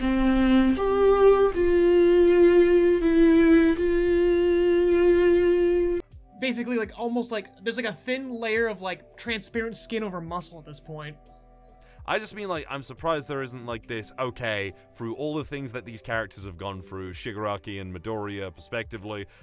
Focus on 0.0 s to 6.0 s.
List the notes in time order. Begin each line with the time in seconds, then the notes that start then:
0.00 C4
0.77 G4
1.54 F4
3.01 E4
3.76 F4